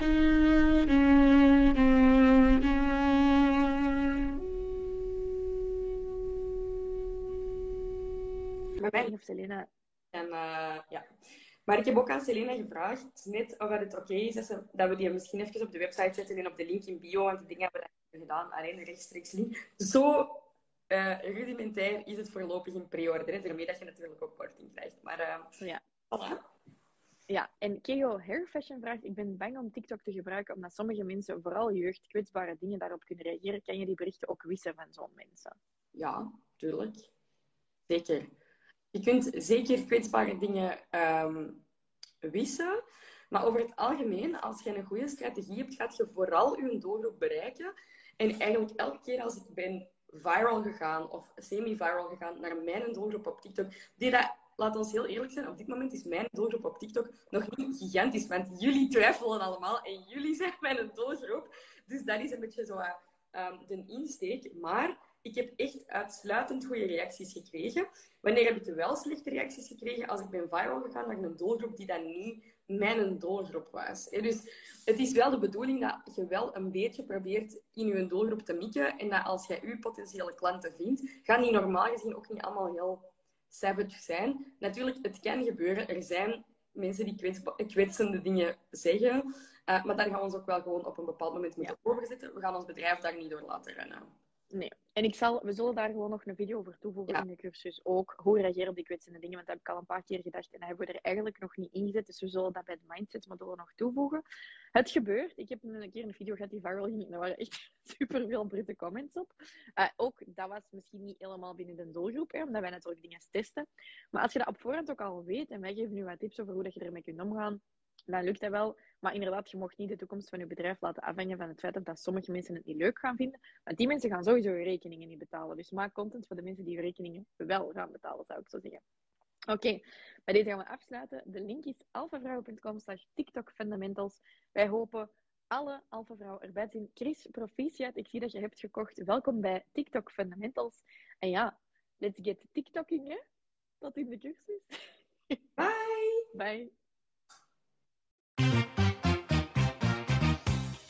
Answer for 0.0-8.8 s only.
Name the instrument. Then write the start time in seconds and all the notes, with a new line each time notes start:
viola
0.00 D#4
0.87 C#4
1.75 C4
2.61 C#4
4.37 F#4